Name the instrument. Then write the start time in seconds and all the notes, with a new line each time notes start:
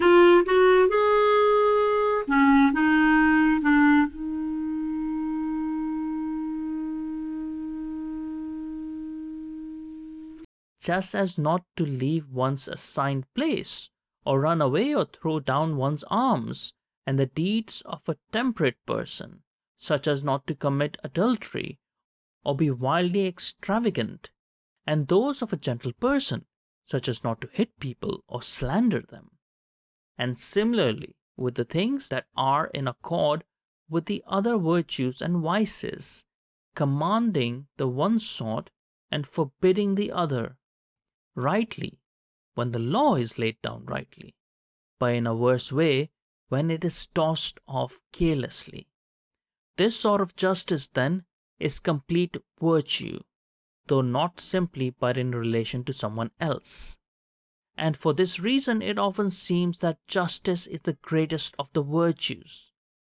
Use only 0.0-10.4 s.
clarinet
0.00 F4
0.45 F#4
0.89 G#4
2.27 C#4
2.73 D#4
3.61 D4
4.07 D#4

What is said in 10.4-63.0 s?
just as not to leave one's assigned place, or run away or throw down one's arms, and the deeds of a temperate person, such as not to commit adultery, or be wildly extravagant, and those of a gentle person, such as not to hit people or slander them. And similarly, with the things that are in accord with the other virtues and vices, commanding the one sort and forbidding the other, rightly, when the law is laid down rightly, but in a worse way when it is tossed off carelessly. This sort of justice, then, is complete virtue, though not simply but in relation to someone else. And for this reason, it often seems that justice is the greatest of the virtues,